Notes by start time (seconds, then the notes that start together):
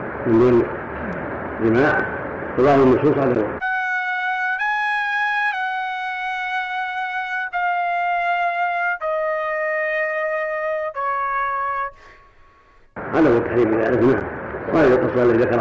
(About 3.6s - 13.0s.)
3.60 F#5
4.58 G#5
5.52 F#5
7.52 F5
9.01 D#5
10.94 C#5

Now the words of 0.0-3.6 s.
من دون جماع فظاهر النصوص عدم